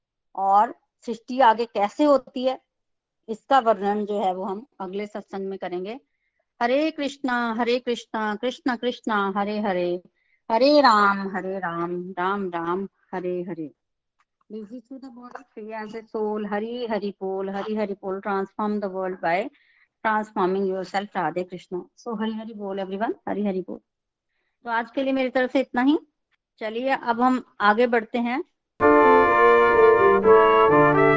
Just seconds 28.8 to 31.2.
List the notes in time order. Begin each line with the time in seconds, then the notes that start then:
28.80 D4 F4 A4 D5
29.03 C4
29.26 A#3 A#4
29.74 A3
29.98 G3
30.22 A3 E4 A4 C#5
30.69 D3 F4 D5
30.93 G4 E5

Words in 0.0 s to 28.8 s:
और सृष्टि आगे कैसे होती है, इसका वर्णन जो है वो हम अगले सत्संग में करेंगे। Hare Krishna Hare Krishna, Krishna Krishna, Hare Hare Hare Ram Hare Ram Ram Ram, Hare Hare. Soul Hari Hari Hari transform the by transforming yourself Radhe Krishna. So Hari Hari बोल एवरी वन हरी हरि बोल। तो आज के लिए मेरी तरफ़ से इतना ही। चलिए, अब हम आगे बढ़ते हैं